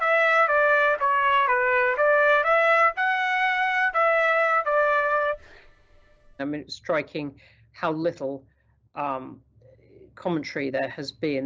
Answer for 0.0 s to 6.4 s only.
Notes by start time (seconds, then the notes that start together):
0.00 E5
0.48 D5
1.00 C#5
1.47 B4
1.96 D5
2.43 E5
2.96 F#5
3.93 E5
4.65 D5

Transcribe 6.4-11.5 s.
I mean, it's striking how little um, commentary there has been.